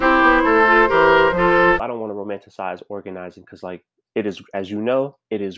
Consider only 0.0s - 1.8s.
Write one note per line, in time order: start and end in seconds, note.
0.00 0.21 C4
0.00 0.65 E4
0.00 0.42 G4
0.00 1.77 C5
0.21 0.44 B3
0.44 0.89 A3
0.44 0.89 A4
0.66 0.87 F4
0.87 1.31 E3
0.87 1.32 G4
0.87 1.33 A#4
1.31 1.76 F3
1.31 1.78 F4
1.37 1.80 A4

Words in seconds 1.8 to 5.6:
I don't want to romanticize organizing because like it is, as you know, it is